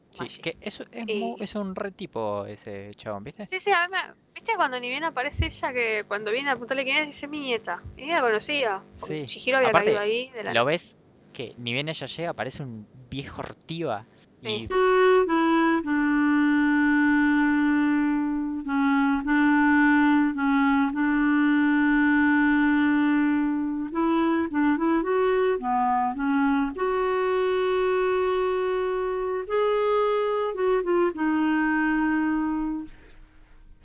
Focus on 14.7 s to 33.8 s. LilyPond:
\new Staff \with { instrumentName = "clarinet" } { \time 4/4 \tempo 4 = 106 fis'4 e'4 d'2~ | d'2. cis'4 | d'2 cis'4 d'4~ | d'1~ |
d'16 e'4 d'8 e'8 fis'4 b8.~ | b16 cis'4 fis'2~ fis'8.~ | fis'2 gis'2 | fis'8 f'8 dis'2. | }